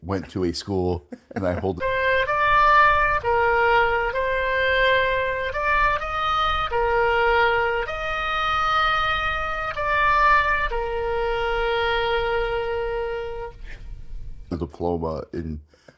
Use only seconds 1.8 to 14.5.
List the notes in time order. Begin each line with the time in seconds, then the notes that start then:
1.80 C5
2.26 D5
3.23 A#4
4.13 C5
5.53 D5
5.99 D#5
6.70 A#4
7.86 D#5
9.76 D5
10.70 A#4